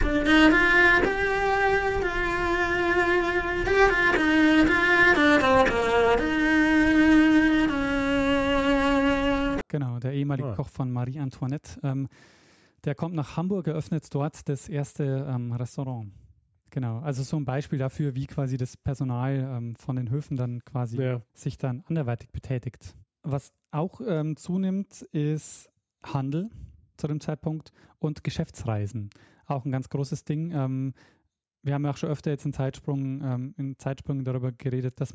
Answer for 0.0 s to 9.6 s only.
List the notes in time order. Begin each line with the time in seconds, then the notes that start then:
0.03 D4
0.26 D#4
0.51 F4
1.04 G4
2.02 F4
3.66 G4
3.89 F4
4.16 D#4
4.67 F4
5.15 D4
5.40 C4
5.68 A#3
6.18 D#4
7.68 C#4